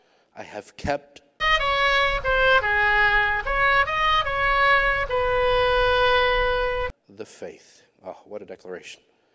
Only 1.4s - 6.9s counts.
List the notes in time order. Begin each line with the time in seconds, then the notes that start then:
1.40 D#5
1.59 C#5
2.23 C5
2.61 G#4
3.45 C#5
3.85 D#5
4.24 C#5
5.09 B4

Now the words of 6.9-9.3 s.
the faith. Oh, what a declaration.